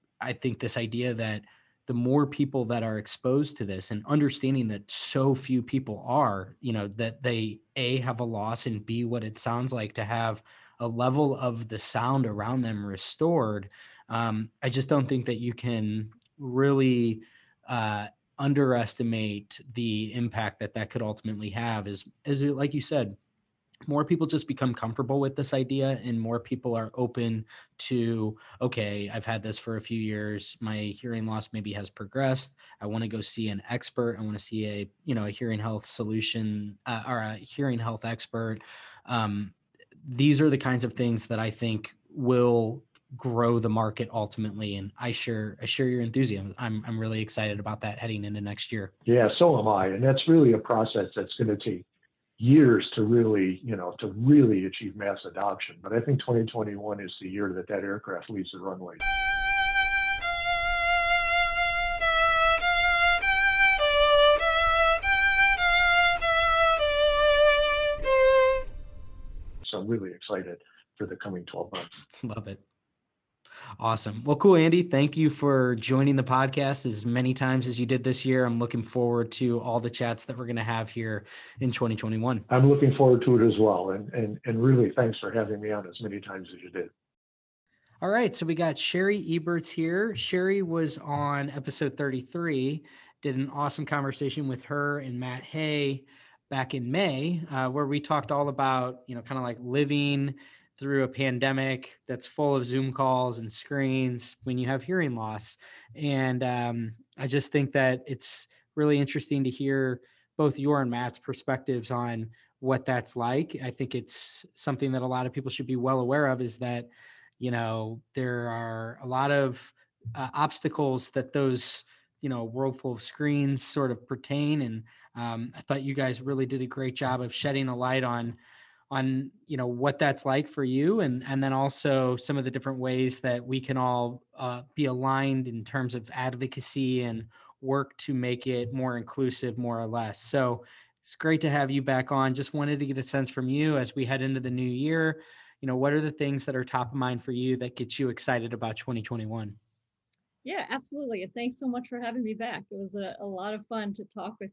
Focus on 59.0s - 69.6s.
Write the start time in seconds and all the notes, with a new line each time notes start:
59.00 G5
60.21 F5
61.99 E5
62.60 F5
63.21 G5
63.79 D5
64.39 E5
65.02 G5
65.57 F5
66.21 E5
66.79 D5
68.04 C5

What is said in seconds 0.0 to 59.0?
I think this idea that the more people that are exposed to this and understanding that so few people are, you know, that they A, have a loss and B, what it sounds like to have a level of the sound around them restored. Um, I just don't think that you can really uh, underestimate the impact that that could ultimately have. Is, is it, like you said, more people just become comfortable with this idea and more people are open to okay i've had this for a few years. My hearing loss maybe has progressed. I want to go see an expert. I want to see a you know a hearing health solution uh, or a hearing health expert. Um, these are the kinds of things that i think will grow the market ultimately and i share i share your enthusiasm. I'm i'm really excited about that heading into next year. Yeah so am i and that's really a process that's going to take years to really, you know, to really achieve mass adoption. But I think 2021 is the year that that aircraft leaves the runway.